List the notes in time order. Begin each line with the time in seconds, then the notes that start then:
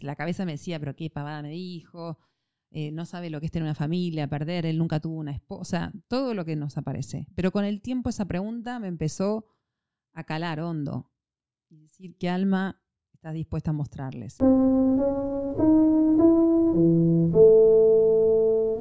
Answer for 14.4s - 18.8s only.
14.40 C4
14.97 C#4
15.58 D#4
16.18 E4
16.73 E3
17.33 A3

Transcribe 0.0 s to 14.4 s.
La cabeza me decía, pero qué pavada me dijo, eh, no sabe lo que es tener una familia, perder, él nunca tuvo una esposa, todo lo que nos aparece. Pero con el tiempo esa pregunta me empezó a calar hondo y decir qué alma estás dispuesta a mostrarles.